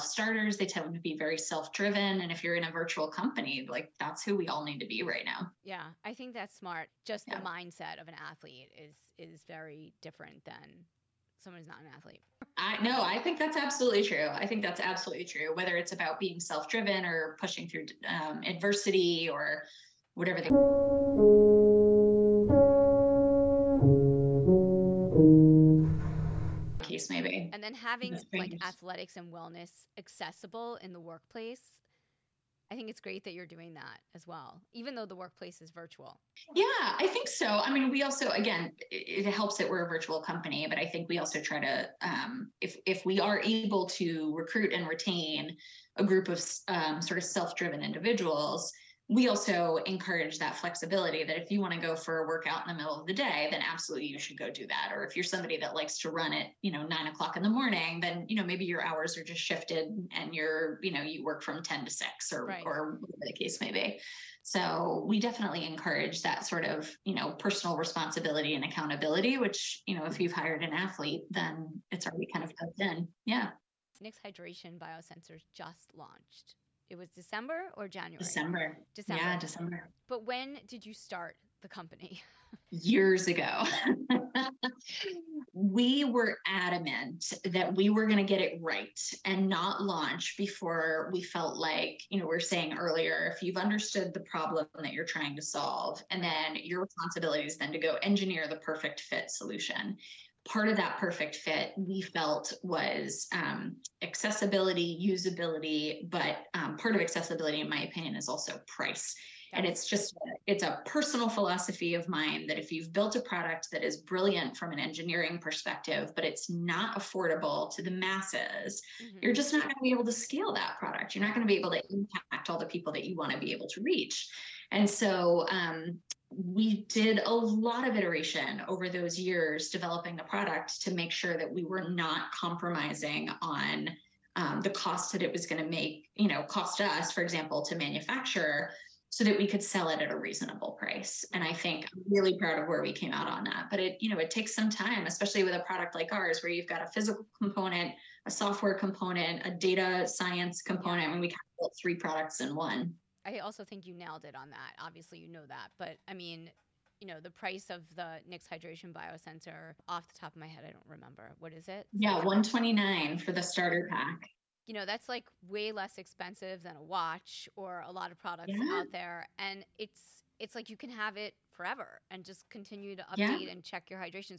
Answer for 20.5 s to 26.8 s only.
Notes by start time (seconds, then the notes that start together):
20.50 C#4
21.16 G#3
22.48 C#4
23.81 C#3
24.45 F#3
25.14 D#3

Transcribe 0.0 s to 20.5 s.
starters, they tend to be very self driven. And if you're in a virtual company, like that's who we all need to be right now. Yeah, I think that's smart. Just yeah. the mindset of an athlete is is very different than someone who's not an athlete. I no, I think that's absolutely true. I think that's absolutely true. Whether it's about being self-driven or pushing through um, adversity or whatever yeah.